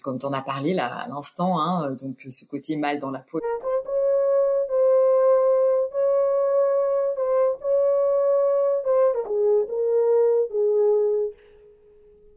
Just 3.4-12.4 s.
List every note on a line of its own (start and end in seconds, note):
3.40 3.61 A#4
3.62 3.83 C5
3.85 4.68 C#5
4.68 5.91 C5
5.91 7.16 C#5
7.16 7.57 C5
7.60 8.84 C#5
8.84 9.14 C5
9.14 9.25 A#4
9.25 9.67 G#4
9.68 10.50 A#4
10.50 11.33 G#4